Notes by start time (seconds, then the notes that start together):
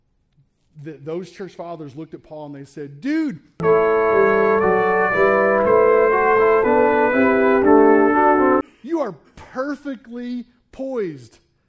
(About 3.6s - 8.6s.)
3.60 A3 E4 A4 C#5
4.11 G3
4.59 F#3 F#4 D5
5.12 G3 E4 B4
5.64 A3 C5
6.11 F#4 A4
6.38 E4
6.63 B3 D4 B4
7.12 C4 E4 G4
7.62 A3 D4 A4
8.12 D4 F#4
8.38 C4